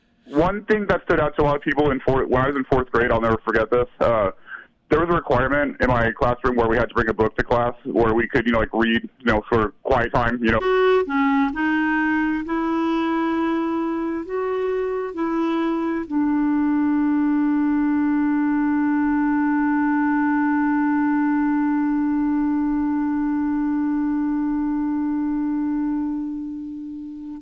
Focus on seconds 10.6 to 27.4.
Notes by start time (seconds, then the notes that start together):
10.60 F#4
11.05 C#4
11.53 D#4
12.45 E4
14.25 F#4
15.14 E4
16.07 D4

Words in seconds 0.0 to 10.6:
one thing that stood out to a lot of people in fourth when I was in fourth grade, I'll never forget this. Uh, there was a requirement in my classroom where we had to bring a book to class where we could, you know, like read, you know, for quiet time, you know,